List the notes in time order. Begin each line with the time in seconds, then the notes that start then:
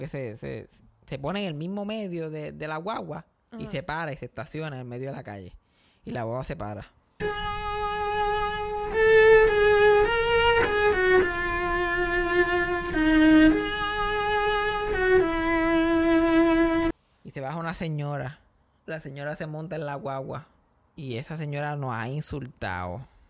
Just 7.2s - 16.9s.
7.21 G#4
8.92 A4
9.48 G#4
10.05 A#4
10.64 G#4
10.92 F#4
11.22 F4
12.93 D#4
13.51 G#4
14.93 F#4
15.20 E4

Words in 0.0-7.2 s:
que se, se, se pone en el mismo medio de, de la guagua y se para y se estaciona en el medio de la calle. Y la guagua se para.